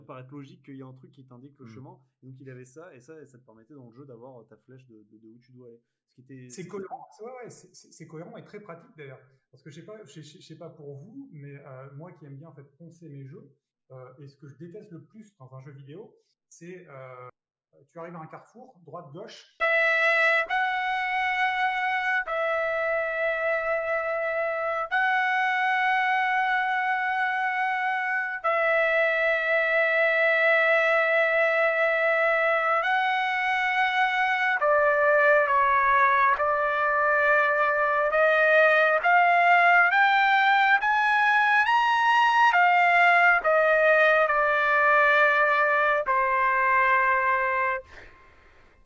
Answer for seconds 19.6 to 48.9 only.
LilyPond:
\new Staff \with { instrumentName = "trumpet" } { \time 4/4 \tempo 4 = 68 e''4 fis''2 e''4~ | e''2 fis''2~ | fis''2 e''2~ | e''2. fis''4~ |
fis''4 d''4 cis''4 d''4~ | d''4 dis''4 f''4 g''4 | gis''4 ais''4 f''4 dis''4 | d''2 c''2 | }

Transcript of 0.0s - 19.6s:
paraître logique qu'il y ait un truc qui t'indique le Mm. chemin. Et donc il avait ça et ça, ça te permettait dans le jeu d'avoir ta flèche de, de, de où tu dois aller. Ce qui était. C'est cohérent, c'est- ouais, ouais, c'est- c'est c'est cohérent et très pratique d'ailleurs. Parce que je sais pas, je sais, je sais pas pour vous, mais euh, moi qui aime bien en fait poncer mes jeux, euh, et ce que je déteste le plus dans un jeu vidéo, c'est euh, tu arrives à un carrefour, droite gauche,